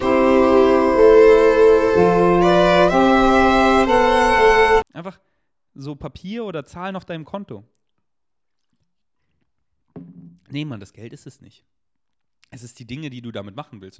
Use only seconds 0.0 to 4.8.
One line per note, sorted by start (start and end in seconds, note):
0.00 0.95 C4
0.00 1.93 E4
0.00 0.96 G4
0.00 2.41 C5
0.95 1.92 A3
0.95 2.41 A4
1.93 2.91 F3
1.93 2.89 F4
2.41 2.89 B4
2.41 2.89 D5
2.89 3.87 C4
2.89 3.85 G4
2.89 4.82 C5
2.89 3.85 E5
3.85 4.35 B3
3.85 4.82 A4
3.85 4.82 F#5
4.35 4.82 A3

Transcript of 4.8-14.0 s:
Einfach so Papier oder Zahlen auf deinem Konto. Nee, Mann, das Geld ist es nicht. Es ist die Dinge, die du damit machen willst.